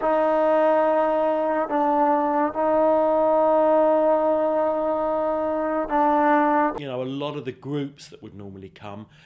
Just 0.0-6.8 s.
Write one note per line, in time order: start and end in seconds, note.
0.01 1.68 D#4
1.68 2.53 D4
2.53 5.88 D#4
5.88 6.73 D4